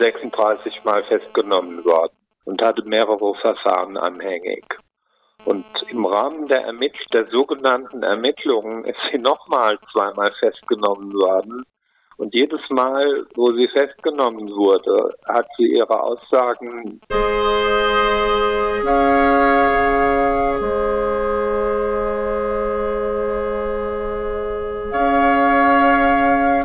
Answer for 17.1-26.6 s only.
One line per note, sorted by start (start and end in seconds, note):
17.10 18.82 G#3
17.10 26.65 G#4
17.10 18.80 C5
17.10 18.84 D#5
18.82 19.69 C#4
18.82 20.59 C#5
18.82 20.57 F5
19.71 20.58 C#3
20.57 24.92 G#3
20.57 24.92 C5
20.57 24.90 D#5
24.90 26.65 C#4
24.90 26.65 C#5
24.90 26.64 F5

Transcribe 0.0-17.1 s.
36 Mal festgenommen worden und hatte mehrere Verfahren anhängig. Und im Rahmen der, Ermitt der sogenannten Ermittlungen ist sie nochmal zweimal festgenommen worden. Und jedes Mal, wo sie festgenommen wurde, hat sie ihre Aussagen